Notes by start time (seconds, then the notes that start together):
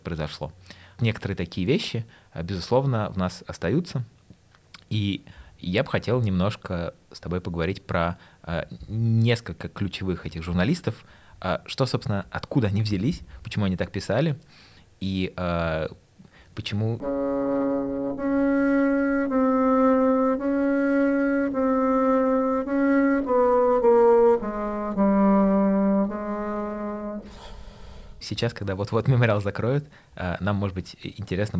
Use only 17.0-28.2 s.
17.00 C#3
18.16 C#4
19.28 C4
20.38 C#4
21.52 C4
22.65 C#4
23.25 B3
23.81 A#3
24.41 G#3
24.95 G3
26.08 G#3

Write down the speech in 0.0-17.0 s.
произошло. Некоторые такие вещи, э, безусловно, в нас остаются. И я бы хотел немножко с тобой поговорить про э, несколько ключевых этих журналистов, э, что, собственно, откуда они взялись, почему они так писали, и почему